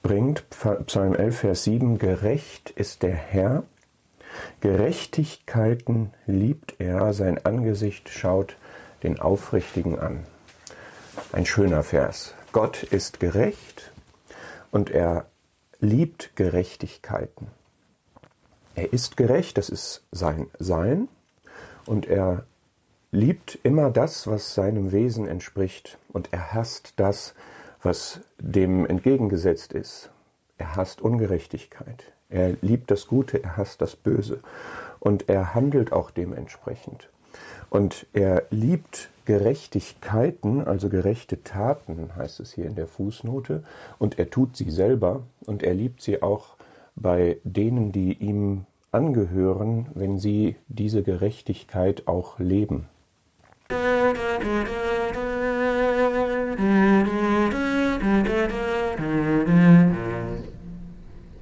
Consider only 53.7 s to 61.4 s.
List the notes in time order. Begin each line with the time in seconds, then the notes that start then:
53.70 B3
54.15 A#3
54.43 G#3
54.66 A#3
55.14 B3
56.57 G3
57.05 G#3
57.51 C#4
58.01 G3
58.27 A3
58.49 A#3
58.98 D#3
59.46 F3
59.91 A#2